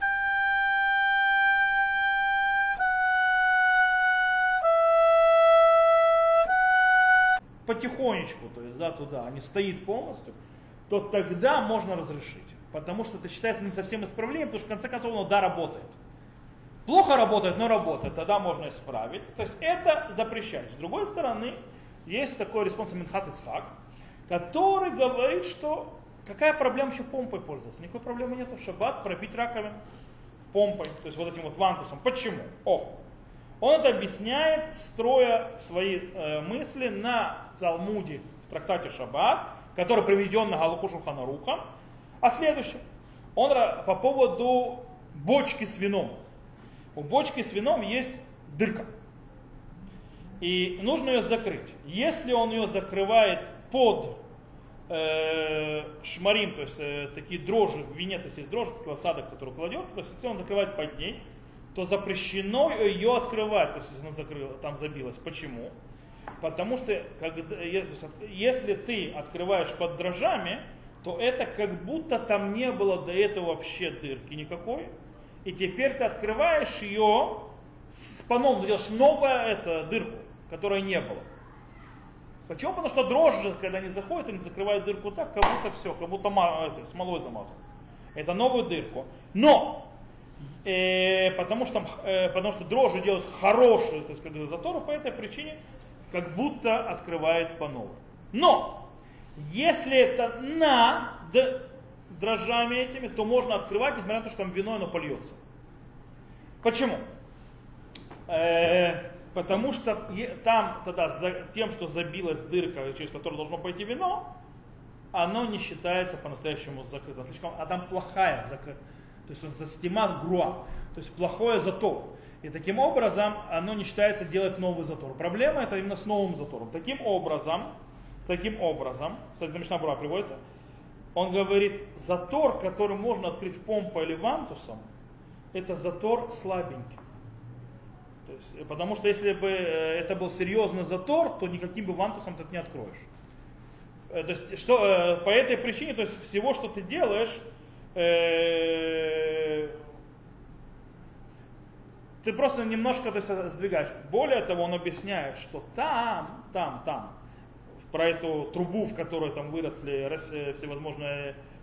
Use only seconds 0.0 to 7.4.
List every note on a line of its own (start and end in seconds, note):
0.00 2.77 G5
2.77 4.61 F#5
4.61 6.46 E5
6.46 7.38 F#5